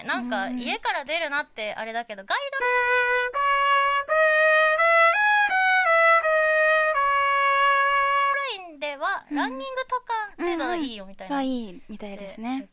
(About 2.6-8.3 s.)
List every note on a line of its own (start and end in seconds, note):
2.60 3.32 B4
3.34 4.06 C#5
4.08 4.77 D#5
4.77 5.13 E5
5.13 5.49 G#5
5.49 5.85 F#5
5.85 6.21 E5
6.22 6.93 D#5
6.93 8.34 C#5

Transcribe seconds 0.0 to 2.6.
なんか家から出るなってあれだけどガイ